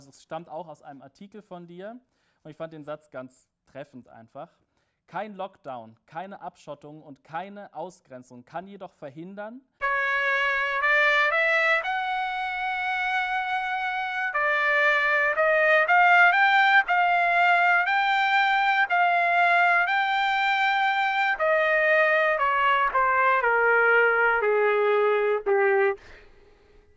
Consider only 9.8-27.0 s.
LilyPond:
\new Staff \with { instrumentName = "trumpet" } { \time 4/4 \tempo 4 = 119 cis''2 d''4 e''4 | fis''1~ | fis''4 d''2 dis''4 | f''4 g''4 f''2 |
g''2 f''2 | g''2. dis''4~ | dis''4 cis''4 c''4 ais'4~ | ais'4 gis'2 g'4 | }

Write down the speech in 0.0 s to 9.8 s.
Also es stammt auch aus einem Artikel von dir und ich fand den Satz ganz treffend einfach. Kein Lockdown, keine Abschottung und keine Ausgrenzung kann jedoch verhindern,